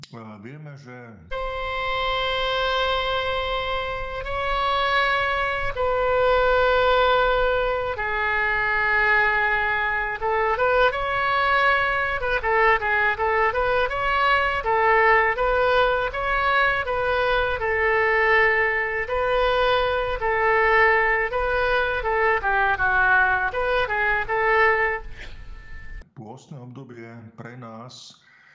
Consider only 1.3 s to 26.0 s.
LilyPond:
\new Staff \with { instrumentName = "oboe" } { \time 4/4 \tempo 4 = 81 c''1 | cis''2 b'2~ | b'4 gis'2. | a'8 b'8 cis''4.~ cis''16 b'16 a'8 gis'8 |
a'8 b'8 cis''4 a'4 b'4 | cis''4 b'4 a'2 | b'4. a'4. b'4 | a'8 g'8 fis'4 b'8 gis'8 a'4 | }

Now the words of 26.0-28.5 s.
pôstne obdobie pre nás